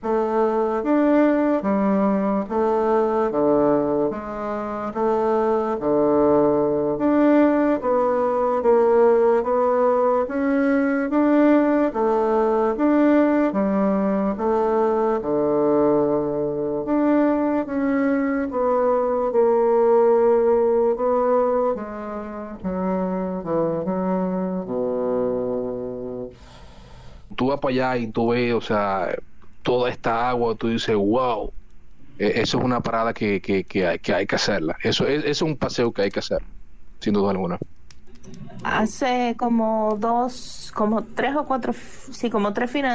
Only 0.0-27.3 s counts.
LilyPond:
\new Staff \with { instrumentName = "bassoon" } { \time 4/4 \tempo 4 = 73 a4 d'4 g4 a4 | d4 gis4 a4 d4~ | d8 d'4 b4 ais4 b8~ | b8 cis'4 d'4 a4 d'8~ |
d'8 g4 a4 d4.~ | d8 d'4 cis'4 b4 ais8~ | ais4. b4 gis4 fis8~ | fis8 e8 fis4 b,2 | }